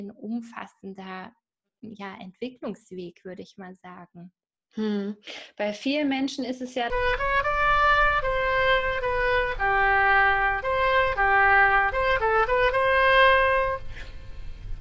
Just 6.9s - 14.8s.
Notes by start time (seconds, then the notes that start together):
6.90 B4
7.18 C#5
7.43 D5
8.22 C5
9.01 B4
9.58 G4
10.62 C5
11.16 G4
11.92 C5
12.20 A4
12.47 B4
12.72 C5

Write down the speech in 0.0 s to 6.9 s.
ein umfassender ja, Entwicklungsweg, würde ich mal sagen. Hm. Bei vielen Menschen ist es ja